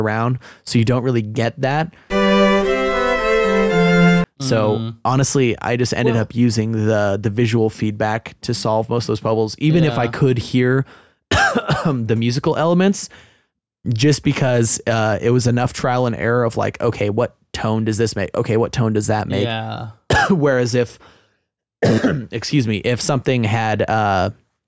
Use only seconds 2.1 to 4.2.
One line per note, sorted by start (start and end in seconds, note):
2.10 2.64 G3
2.10 3.17 G4
2.10 2.61 B4
2.10 2.64 D5
2.63 2.91 C4
2.63 4.24 C5
2.63 3.69 E5
2.91 3.18 B3
3.17 3.43 A3
3.17 4.24 A4
3.43 3.69 G3
3.69 4.24 F3
3.69 4.22 F5